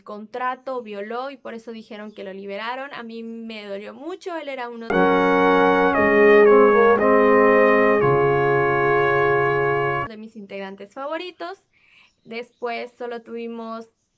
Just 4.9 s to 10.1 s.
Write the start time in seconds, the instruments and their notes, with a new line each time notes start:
4.90 tuba F#3, trombone C#4, horn A#4, trumpet F#5
5.94 tuba G#3, horn G#4, trumpet D#5
6.45 trombone C4, trumpet C#5
6.72 trombone A#3
6.99 trombone C4, trumpet D#5
8.00 tuba C#3, trombone F4, trumpet C#5